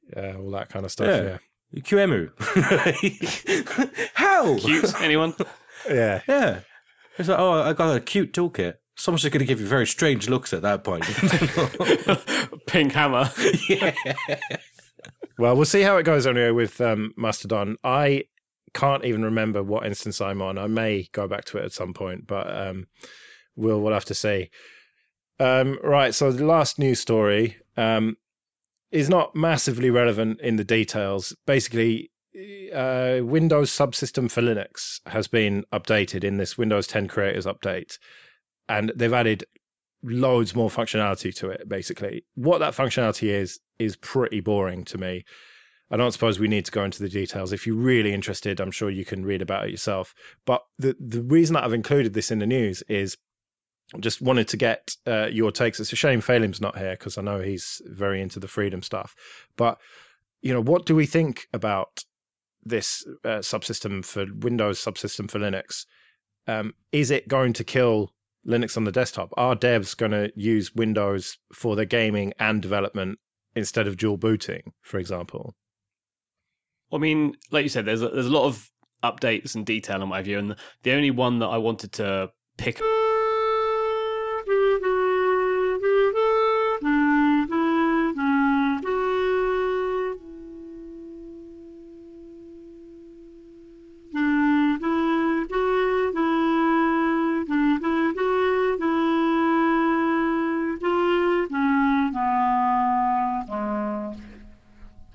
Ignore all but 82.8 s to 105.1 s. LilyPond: \new Staff \with { instrumentName = "clarinet" } { \time 4/4 \tempo 4 = 90 a'2~ a'8 g'8 fis'4~ | fis'8 g'8 a'4 d'4 e'4 | cis'4 fis'2 e'4~ | e'1~ |
e'4 d'4 e'4 fis'4 | e'2 d'8 e'8 fis'4 | e'2. f'4 | cis'4 b2 gis4 | }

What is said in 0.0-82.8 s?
uh, all that kind of stuff. Yeah. Yeah. QEMU. How? Cute. Anyone? Yeah. Yeah. It's like, oh, I got a cute toolkit. Someone's just going to give you very strange looks at that point. Pink hammer. Well, we'll see how it goes anyway with um, Mastodon. I can't even remember what instance I'm on. I may go back to it at some point, but um, we'll we'll have to see. Um, right. So the last news story um, is not massively relevant in the details. Basically, uh, Windows subsystem for Linux has been updated in this Windows 10 Creators update, and they've added loads more functionality to it. Basically, what that functionality is is pretty boring to me. I don't suppose we need to go into the details. If you're really interested, I'm sure you can read about it yourself. But the the reason that I've included this in the news is just wanted to get uh, your takes. It's a shame Phelim's not here because I know he's very into the freedom stuff. But you know, what do we think about this uh, subsystem for Windows subsystem for Linux? Um, is it going to kill Linux on the desktop? Are devs going to use Windows for their gaming and development instead of dual booting, for example? I mean, like you said, there's a, there's a lot of updates and detail on my view, and the only one that I wanted to pick